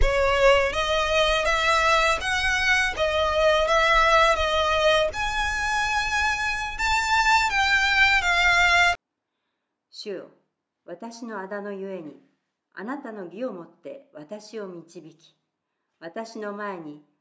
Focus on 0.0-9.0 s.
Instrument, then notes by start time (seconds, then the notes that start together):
violin
0.01 C#5
0.73 D#5
1.45 E5
2.21 F#5
2.96 D#5
3.68 E5
4.35 D#5
5.13 G#5
6.77 A5
7.50 G5
8.21 F5